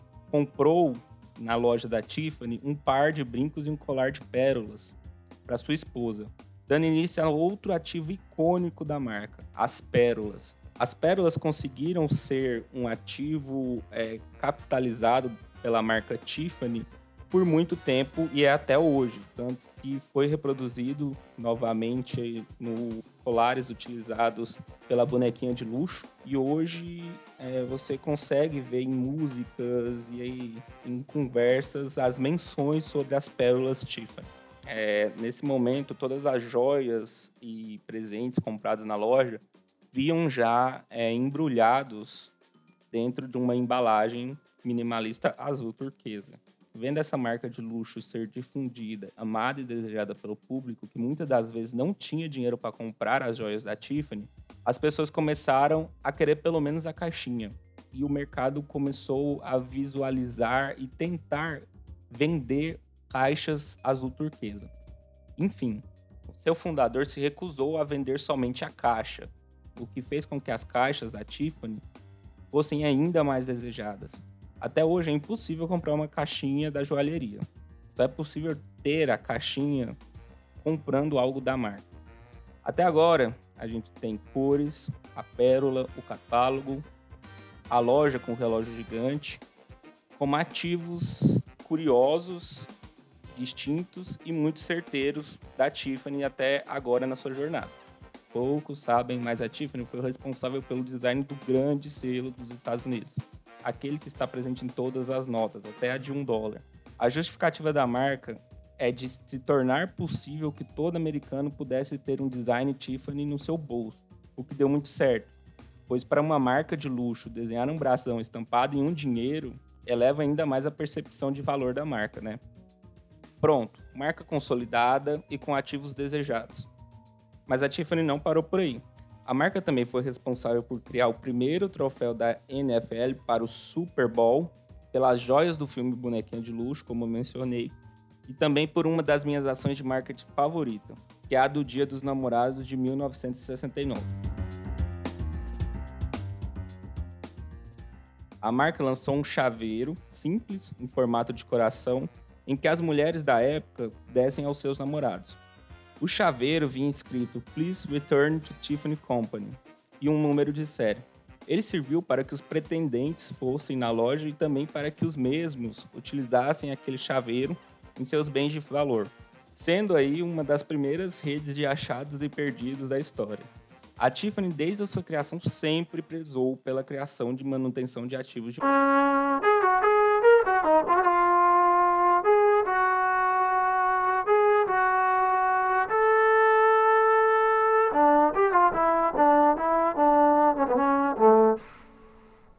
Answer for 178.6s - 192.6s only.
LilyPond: \new Staff \with { instrumentName = "trombone" } { \time 4/4 \tempo 4 = 148 cis'2 gis'8 fis'8 gis'4 | ais'8 fis'8 dis'8 f'16 fis'16 f'2~ | f'4 gis'4 fis'2~ | fis'2 gis'4 fis'4~ |
fis'2 a'2~ | a'2. d'4 | g'8 f'8 e'4 d'4 e'4 | d'4. cis'16 b16 cis'4 a4 | }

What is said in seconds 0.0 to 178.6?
comprou na loja da Tiffany um par de brincos e um colar de pérolas para sua esposa, dando início a outro ativo icônico da marca, as pérolas. As pérolas conseguiram ser um ativo é, capitalizado pela marca Tiffany por muito tempo e é até hoje. Tanto que foi reproduzido novamente no colares utilizados pela bonequinha de luxo. E hoje é, você consegue ver em músicas e aí, em conversas as menções sobre as pérolas Tiffany. É, nesse momento, todas as joias e presentes comprados na loja viam já é, embrulhados dentro de uma embalagem minimalista azul turquesa. Vendo essa marca de luxo ser difundida, amada e desejada pelo público, que muitas das vezes não tinha dinheiro para comprar as joias da Tiffany, as pessoas começaram a querer pelo menos a caixinha. E o mercado começou a visualizar e tentar vender caixas azul turquesa. Enfim, seu fundador se recusou a vender somente a caixa, o que fez com que as caixas da Tiffany fossem ainda mais desejadas. Até hoje é impossível comprar uma caixinha da joalheria. Só é possível ter a caixinha comprando algo da marca. Até agora, a gente tem cores, a pérola, o catálogo, a loja com o relógio gigante, como ativos curiosos, distintos e muito certeiros da Tiffany até agora na sua jornada. Poucos sabem, mas a Tiffany foi responsável pelo design do grande selo dos Estados Unidos, aquele que está presente em todas as notas, até a de um dólar. A justificativa da marca é de se tornar possível que todo americano pudesse ter um design Tiffany no seu bolso, o que deu muito certo, pois para uma marca de luxo desenhar um brasão estampado em um dinheiro eleva ainda mais a percepção de valor da marca, né? Pronto, marca consolidada e com ativos desejados. Mas a Tiffany não parou por aí. A marca também foi responsável por criar o primeiro troféu da NFL para o Super Bowl, pelas joias do filme Bonequinha de Luxo, como eu mencionei, e também por uma das minhas ações de marketing favorita, que é a do Dia dos Namorados de 1969. A marca lançou um chaveiro simples, em formato de coração, em que as mulheres da época dessem aos seus namorados. O chaveiro vinha escrito Please Return to Tiffany Company e um número de série. Ele serviu para que os pretendentes fossem na loja e também para que os mesmos utilizassem aquele chaveiro em seus bens de valor, sendo aí uma das primeiras redes de achados e perdidos da história. A Tiffany, desde a sua criação, sempre prezou pela criação de manutenção de ativos de